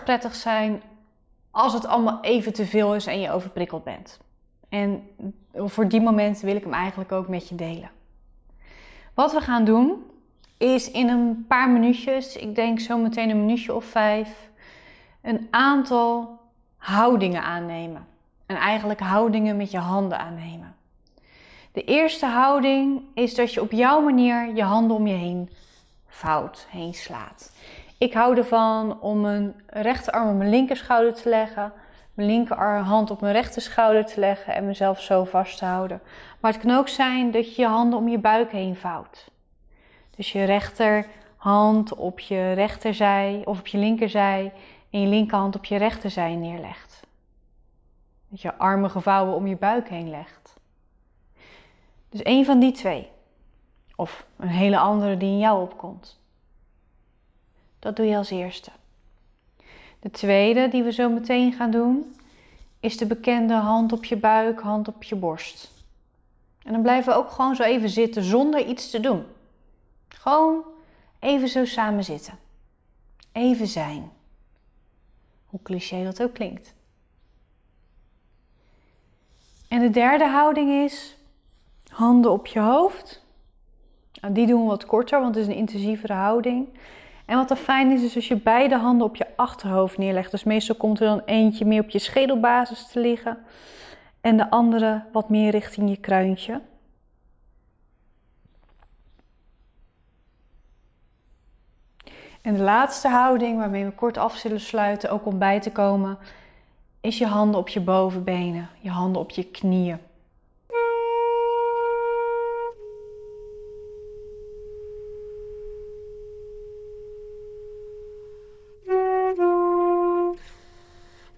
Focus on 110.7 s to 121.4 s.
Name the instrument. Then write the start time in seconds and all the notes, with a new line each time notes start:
saxophone
110.70 A#4
112.73 G#4
118.83 F#4
119.33 F4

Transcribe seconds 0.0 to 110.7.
prettig zijn als het allemaal even te veel is en je overprikkeld bent. En voor die momenten wil ik hem eigenlijk ook met je delen. Wat we gaan doen is in een paar minuutjes, ik denk zo meteen een minuutje of vijf, een aantal houdingen aannemen. En eigenlijk houdingen met je handen aannemen. De eerste houding is dat je op jouw manier je handen om je heen vouwt, heen slaat. Ik hou ervan om mijn rechterarm op mijn linkerschouder te leggen, mijn linkerhand op mijn rechterschouder te leggen en mezelf zo vast te houden. Maar het kan ook zijn dat je je handen om je buik heen vouwt. Dus je rechterhand op je rechterzij of op je linkerzij en je linkerhand op je rechterzij neerlegt. Dat je armen gevouwen om je buik heen legt. Dus één van die twee. Of een hele andere die in jou opkomt. Dat doe je als eerste. De tweede die we zo meteen gaan doen, is de bekende hand op je buik, hand op je borst. En dan blijven we ook gewoon zo even zitten zonder iets te doen. Gewoon even zo samen zitten. Even zijn. Hoe cliché dat ook klinkt. En de derde houding is handen op je hoofd. Nou, die doen we wat korter, want het is een intensievere houding. En wat er fijn is, is als je beide handen op je achterhoofd neerlegt. Dus meestal komt er dan eentje meer op je schedelbasis te liggen. En de andere wat meer richting je kruintje. En de laatste houding waarmee we kort af zullen sluiten, ook om bij te komen, is je handen op je bovenbenen, je handen op je knieën.